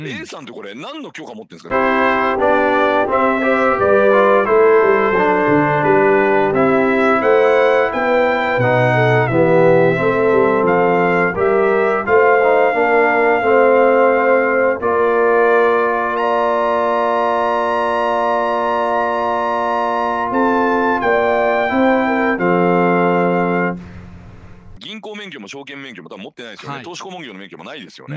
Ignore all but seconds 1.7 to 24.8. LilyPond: <<
  \new Staff \with { instrumentName = "trumpet" } { \time 4/4 \tempo 4 = 87 c''4 d''4 e''4 d''4 | c''2 b'4 e''4 | fis''4 g''4 fis''4 e''4~ | e''4 f''4 e''4 f''4~ |
f''2. d''4~ | d''4 ais''2.~ | ais''2. a''4 | g''2 f''2 | }
  \new Staff \with { instrumentName = "horn" } { \time 4/4 g'2~ g'8 c''8 b'4 | a'2 g'2 | c''4 b'4. a'8 g'4 | a'2 ais'4 c''4 |
ais'4 c''2 ais'4~ | ais'4 d''2.~ | d''2. a'4 | d''4 c''8 ais'8 a'2 | }
  \new Staff \with { instrumentName = "trombone" } { \time 4/4 e'4 d'4 c'8 g'4 f'8 | e'4 d'2 e'4~ | e'2 dis'4 b4 | c'2 g'4 f'8 dis'8 |
d'4 c'2 f'4~ | f'1~ | f'1~ | f'4 e'4 c'2 | }
  \new Staff \with { instrumentName = "tuba" } { \time 4/4 c'4 b4 c'4 g4 | a8 g8 fis8 d8 g4 c'4 | a4 b4 b,4 e4 | a8 g8 f4 g4 a4 |
ais4 a2 ais4~ | ais1~ | ais2. c'4 | ais4 c'4 f2 | }
>>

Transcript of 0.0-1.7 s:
うん、A さんってこれ何の許可持ってるんですか？